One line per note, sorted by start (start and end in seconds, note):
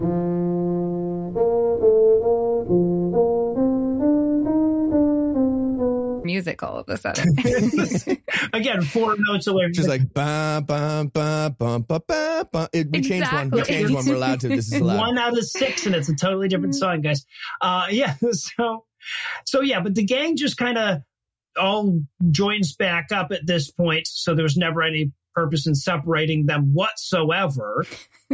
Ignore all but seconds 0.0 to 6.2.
0.00 1.33 F3
1.35 1.79 A#3
1.80 2.20 A3
2.20 2.65 A#3
2.68 3.12 F3
3.12 3.55 A#3
3.55 3.99 C4
3.99 4.44 D4
4.45 4.89 D#4
4.91 5.34 D4
5.34 5.77 C4
5.77 6.22 B3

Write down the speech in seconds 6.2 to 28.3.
music all of a sudden. Again, four notes away. Just like ba ba ba ba ba ba ba. It, we changed one. We Exactly. changed one. We're allowed to. This is allowed. one out of six, and it's a totally different song, guys. Uh, yeah. So, so yeah, but the gang just kind of all joins back up at this point. So there was never any purpose in separating them whatsoever.